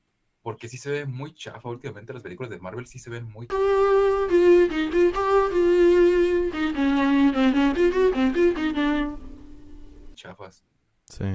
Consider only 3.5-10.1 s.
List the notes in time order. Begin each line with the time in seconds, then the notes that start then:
3.50 G4
4.29 F4
4.70 D#4
4.92 F4
5.14 G4
5.51 F4
6.53 D#4
6.75 C#4
7.33 C4
7.52 C#4
7.76 F4
7.92 F#4
8.13 C4
8.34 F4
8.56 D#4
8.74 D4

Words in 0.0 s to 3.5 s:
porque sí se ve muy chafa últimamente, las películas de Marvel sí se ven muy